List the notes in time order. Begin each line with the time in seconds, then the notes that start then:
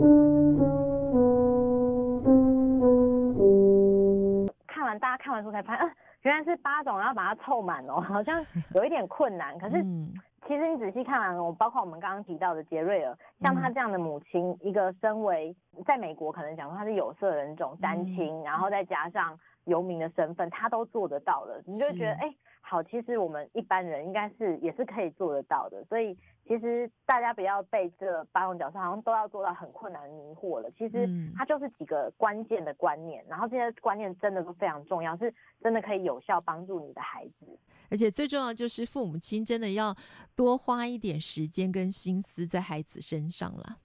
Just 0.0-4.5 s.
0.00 D4
0.57 C#4
1.12 B3
2.24 C4
2.79 B3
3.37 G3